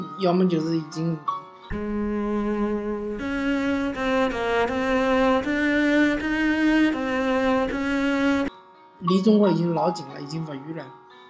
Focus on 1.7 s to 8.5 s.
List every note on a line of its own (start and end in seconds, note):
1.71 3.19 G#3
3.19 3.94 C#4
3.95 4.31 C4
4.31 4.68 A#3
4.68 5.43 C4
5.44 6.19 D4
6.20 6.93 D#4
6.93 7.68 C4
7.71 8.46 C#4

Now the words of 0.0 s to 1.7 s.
要么就是已经